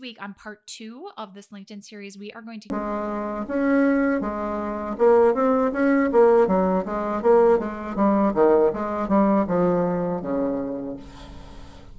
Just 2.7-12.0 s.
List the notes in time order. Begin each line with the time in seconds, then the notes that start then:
2.70 G#3
3.47 C#4
4.20 G#3
4.97 A#3
5.34 C4
5.72 C#4
6.12 A#3
6.47 F#3
6.85 G#3
7.21 A#3
7.59 G#3
7.95 G3
8.34 D#3
8.73 G#3
9.08 G3
9.47 F3
10.21 C#3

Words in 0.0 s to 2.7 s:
week, on part two of this LinkedIn series, we are going to